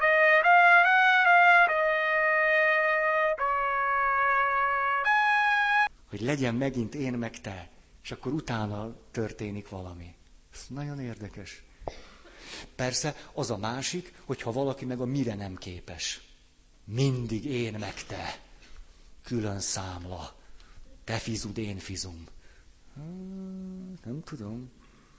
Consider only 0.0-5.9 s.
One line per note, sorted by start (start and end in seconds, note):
0.00 0.42 D#5
0.43 0.84 F5
0.84 1.25 F#5
1.25 1.67 F5
1.67 3.36 D#5
3.38 5.04 C#5
5.04 5.87 G#5